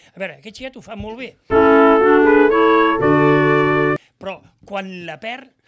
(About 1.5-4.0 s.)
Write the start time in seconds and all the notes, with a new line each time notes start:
1.50 A3 C#4 E4 A4
2.00 D4 F#4
2.23 G#4 B4
2.48 E4 A4 C#5
2.98 D3 F#4 D5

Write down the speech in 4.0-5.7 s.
però quan la perd...